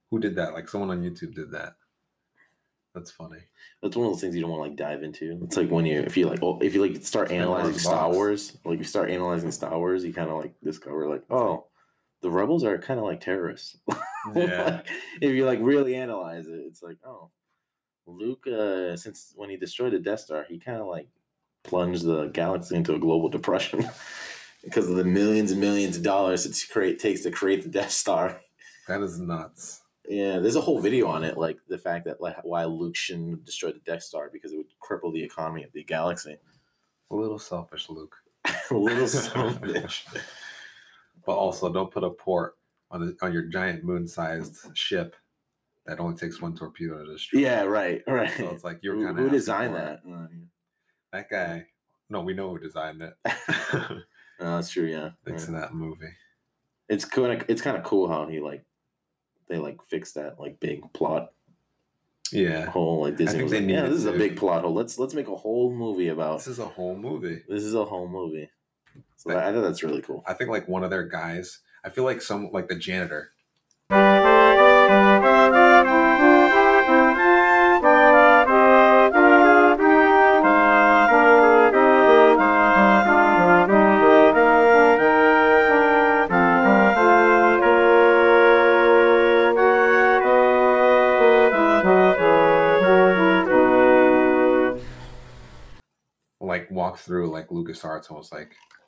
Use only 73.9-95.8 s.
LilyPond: <<
  \new Staff \with { instrumentName = "clarinet" } { \time 4/4 \tempo 4 = 92 d''2 e''8 f''8 g''4~ | g''4 a''4 g''8 f''8 dis''4 | f''4 g''4 f''2 | dis''4 f''2 dis''4 |
f''4 g''2 f''4~ | f''4 cis''2. | fis''4 dis''2 e''8 dis''8 | cis''2 b'2 | }
  \new Staff \with { instrumentName = "trumpet" } { \time 4/4 b'8 c''8 d''8 b'8 c''8 d''8 c''4~ | c''2 d''4 c''4 | ais'8 gis'8 g'4 c''4 ais'8 gis'8 | g'4 c''4 f'4 g'4 |
ais'2. a'8 ais'8 | c''4 ais'2. | cis''4 b'2.~ | b'4 ais'4 fis'2 | }
  \new Staff \with { instrumentName = "saxophone" } { \time 4/4 g'2~ g'8 f'8 e'8 f'8 | g'8 e'8 f'4 d'4 g'4 | f'4 dis'2 d'4 | dis'2 d'4 dis'4~ |
dis'8 d'8 dis'4 d'4 c'4 | f'1 | fis'2. e'8 fis'8 | gis'4 fis'8 e'8 dis'2 | }
  \new Staff \with { instrumentName = "bassoon" } { \time 4/4 g8 a8 b8 g8 c'4. d'8 | e'8 c'8 f'4 b4 c'4 | d'4 dis'4 gis4 ais4 | c'8 ais8 gis8 g8 gis8 f8 g8 dis8 |
ais4 dis2 f8 g8 | a4 ais2.~ | ais4 b4. ais8 gis8 fis8 | e4 fis4 b,2 | }
>>